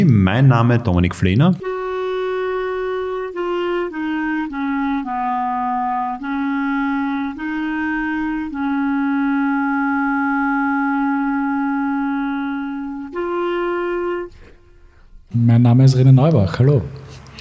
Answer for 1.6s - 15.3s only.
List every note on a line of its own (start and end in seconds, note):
1.60 3.33 F#4
3.33 3.90 F4
3.90 4.47 D#4
4.48 5.04 C#4
5.04 6.19 B3
6.19 7.34 C#4
7.35 8.50 D#4
8.50 13.12 C#4
13.12 14.28 F4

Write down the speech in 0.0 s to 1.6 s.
Mein Name ist Dominik Flehner.